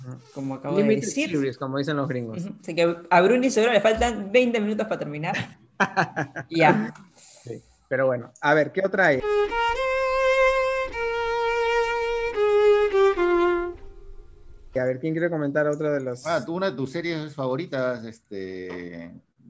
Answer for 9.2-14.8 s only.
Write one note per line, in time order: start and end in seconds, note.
9.20 9.48 G#4
9.49 9.75 A#4
9.75 10.88 C5
10.92 12.33 A#4
12.34 12.90 G#4
12.91 13.16 G4
13.16 13.73 F4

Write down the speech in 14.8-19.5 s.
A ver, ¿quién quiere comentar otra de los...? Ah, tú, una de tus series favoritas este,